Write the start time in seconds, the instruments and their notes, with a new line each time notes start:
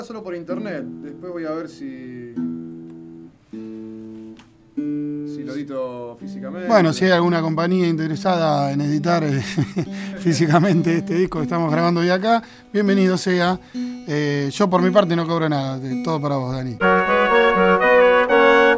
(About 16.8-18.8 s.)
16.80 bassoon F#3, trombone F#4, clarinet A#4, trumpet C#5
17.05 bassoon G#3, clarinet B4
17.29 bassoon A#3, clarinet C#5
17.55 bassoon F#3, clarinet A#4
17.79 bassoon B3, clarinet B4, trumpet D#5
18.01 trumpet C#5
18.28 bassoon A#3, trombone C#4, clarinet C#5, trumpet F#5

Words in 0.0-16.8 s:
solo por internet. Después voy a ver si. Si lo edito físicamente. Bueno, si hay alguna compañía interesada en editar eh, físicamente este disco que estamos grabando hoy acá, bienvenido sea. Eh, yo por mi parte no cobro nada, todo para vos, Dani.